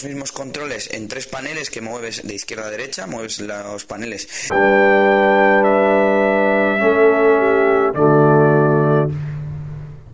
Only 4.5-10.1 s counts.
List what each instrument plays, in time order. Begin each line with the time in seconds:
4.50 tuba G3, trombone D4, horn B4, trumpet G5
5.63 trumpet E5
6.78 tuba A3, trombone C#4, horn A4
7.37 horn G4
7.94 tuba D3, trombone A3, horn F#4, trumpet D5